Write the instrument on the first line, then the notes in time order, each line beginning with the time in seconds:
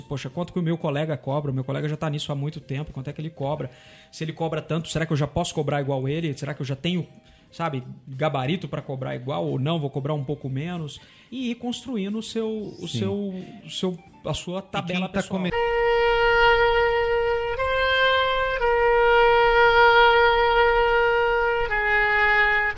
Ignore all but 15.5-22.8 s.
oboe
15.51 A#4
17.57 C5
18.59 A#4
21.69 G#4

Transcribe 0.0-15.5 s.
Poxa, quanto que o meu colega cobra? O meu colega já tá nisso há muito tempo, quanto é que ele cobra? Se ele cobra tanto, será que eu já posso cobrar igual ele? Será que eu já tenho, sabe, gabarito pra cobrar igual ou não? Vou cobrar um pouco menos? E ir construindo o seu, o seu, o seu, a sua E tabela quem tá pessoal, né?